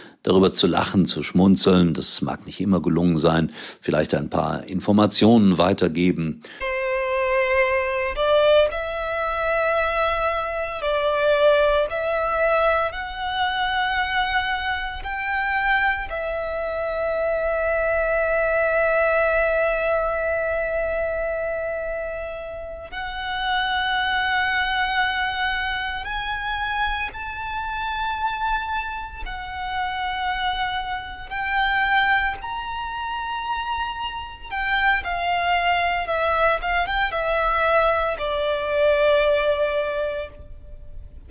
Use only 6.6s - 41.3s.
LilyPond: \new Staff \with { instrumentName = "violin" } { \time 4/4 \tempo 4 = 57 c''4. d''8 e''2 | d''4 e''4 fis''2 | g''4 e''2.~ | e''2.~ e''8 fis''8~ |
fis''2~ fis''8 gis''4 a''8~ | a''4. fis''2 g''8~ | g''8 ais''2 g''8 f''4 | e''8 f''16 g''16 e''4 d''2 | }